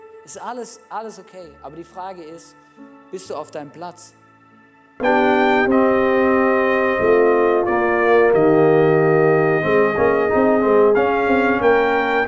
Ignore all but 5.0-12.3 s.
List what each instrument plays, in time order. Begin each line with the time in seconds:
5.00 tuba B3, trombone D4, horn G4, trumpet G5
5.66 tuba C4, trombone C4, trumpet D#5
6.99 tuba A3, horn F4
7.65 trombone A#3, tuba A#3, trumpet D5
8.31 tuba D#3, horn G4, trumpet D#5
9.61 tuba G#3, trombone C4, horn G#4
9.96 tuba A#3, trombone C#4
10.29 tuba C4, trombone D#4
10.60 tuba G#3, trombone C4
10.95 trombone C#4, tuba C#4, trumpet F5
11.27 tuba C4
11.61 tuba A#3, horn A#4, trumpet G5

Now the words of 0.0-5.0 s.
Ist alles, alles okay. Aber die Frage ist, bist du auf deinem Platz?